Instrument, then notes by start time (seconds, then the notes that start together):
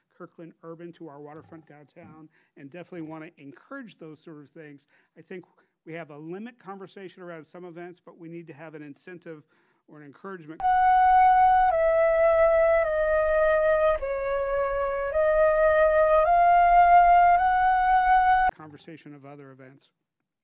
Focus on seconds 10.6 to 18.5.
flute
10.60 F#5
11.71 E5
12.83 D#5
13.99 C#5
15.12 D#5
16.24 F5
17.37 F#5